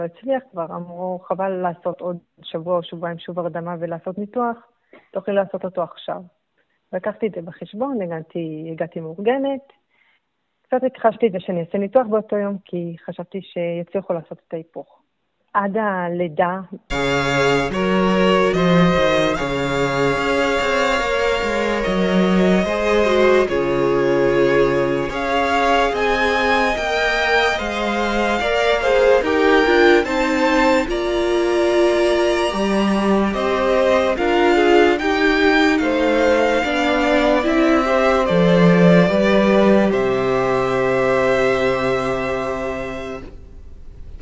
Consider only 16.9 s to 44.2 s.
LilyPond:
<<
  \new Staff \with { instrumentName = "violin" } { \time 4/4 \tempo 4 = 73 f''4 cis''4 dis''4 f''4~ | f''2 dis''2 | cis''2 f''4 gis''4 | g''4 f''2 g''4 |
a''4 ais''2. | dis''4 f''4 g''4 f''4~ | f''4 e''4 d''2 | e''1 | }
  \new Staff \with { instrumentName = "violin" } { \time 4/4 cis''4 ais'4 c''4 cis''4~ | cis''2. c''4 | gis'2 cis''4 dis''4~ | dis''2 d''8 c''8 ais'4 |
c''4 d''2. | c''4 ais'8 gis'8 g'4 c''4 | d''4. c''4. b'4 | c''1 | }
  \new Staff \with { instrumentName = "viola" } { \time 4/4 gis'4 fis'2 gis'4~ | gis'4 ais'2 gis'8 fis'8 | f'2 gis'2 | ais'4 c''4 ais'8 gis'8 g'8 f'8 |
dis'4 f'2 g'4~ | g'4 f'4 dis'2 | d'4 e'8 g'8 a'4 g'4~ | g'1 | }
  \new Staff \with { instrumentName = "cello" } { \time 4/4 cis4 fis4 f8 dis8 cis4 | cis'8 c'8 ais8 gis8 fis4 gis4 | cis2 cis'4 c'4 | ais4 gis4 ais4 dis'8 d'8 |
c'4 ais2 g4 | c'4 d'4 dis'4 a4 | b4 c'4 f4 g4 | c1 | }
>>